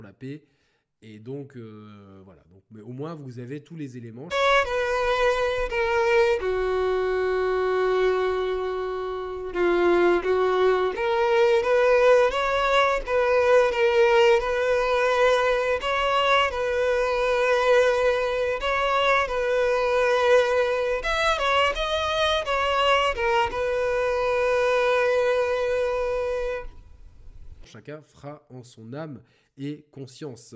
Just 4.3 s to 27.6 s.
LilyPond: \new Staff \with { instrumentName = "violin" } { \time 4/4 \tempo 4 = 86 cis''8 b'4. ais'4 fis'4~ | fis'2.~ fis'8 f'8~ | f'8 fis'4 ais'4 b'4 cis''8~ | cis''8 b'4 ais'4 b'4.~ |
b'8 cis''4 b'2~ b'8~ | b'8 cis''4 b'2~ b'8 | e''8 cis''8 dis''4 cis''4 ais'8 b'8~ | b'1 | }